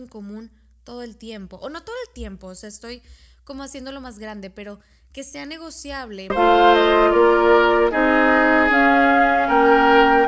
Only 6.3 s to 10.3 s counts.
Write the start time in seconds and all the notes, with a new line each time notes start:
6.30 A3 F4 C5 F5
6.74 D#5
7.10 A#3 A#4 D5
7.90 C4 D#4 G#4 D#5
8.69 C#4 F5
9.47 A#3 A#4 G5